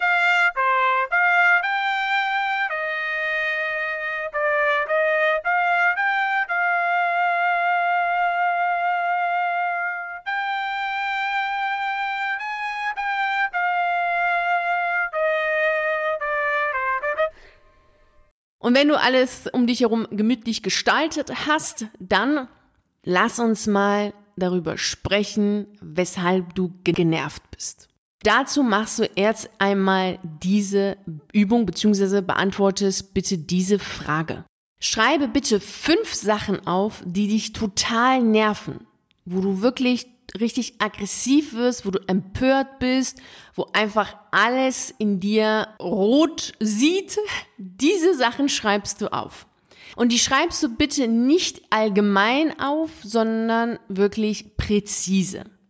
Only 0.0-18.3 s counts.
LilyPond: \new Staff \with { instrumentName = "trumpet" } { \time 4/4 \tempo 4 = 111 f''4 c''4 f''4 g''4~ | g''4 dis''2. | d''4 dis''4 f''4 g''4 | f''1~ |
f''2. g''4~ | g''2. gis''4 | g''4 f''2. | dis''2 d''4 c''8 d''16 dis''16 | }